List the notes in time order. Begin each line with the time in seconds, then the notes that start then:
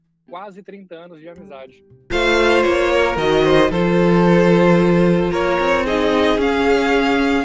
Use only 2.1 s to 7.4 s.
2.10 A3 F4 C5 F5
2.62 A#3 C#5
2.92 A#4
3.16 D#3 F#4 D#5
3.44 C5
3.70 F3 F4 A4 C5
5.31 A#3 A#4 C#5
5.60 C4
5.84 D#4 G#4 D#5
6.37 C#4 F5